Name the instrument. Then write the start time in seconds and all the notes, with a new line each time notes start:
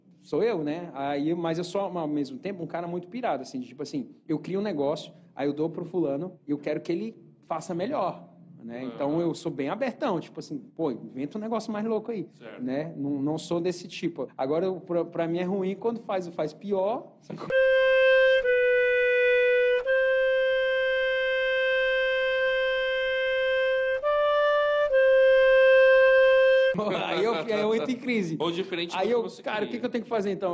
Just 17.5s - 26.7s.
clarinet
17.50 C5
18.43 B4
19.84 C5
24.02 D5
24.90 C5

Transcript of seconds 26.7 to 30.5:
aí eu, aí eu entro em crise. Ou diferente Aí eu, cara, o que, que, eu tenho que fazer então?